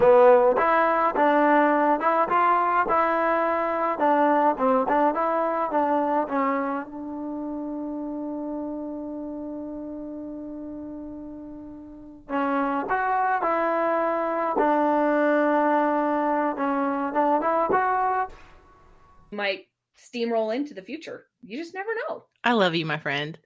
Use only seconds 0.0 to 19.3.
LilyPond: \new Staff \with { instrumentName = "trombone" } { \time 4/4 \tempo 4 = 105 b4 e'4 d'4. e'8 | f'4 e'2 d'4 | c'8 d'8 e'4 d'4 cis'4 | d'1~ |
d'1~ | d'4. cis'4 fis'4 e'8~ | e'4. d'2~ d'8~ | d'4 cis'4 d'8 e'8 fis'4 | }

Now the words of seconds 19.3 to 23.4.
might steamroll into the future. You just never know. I love you, my friend.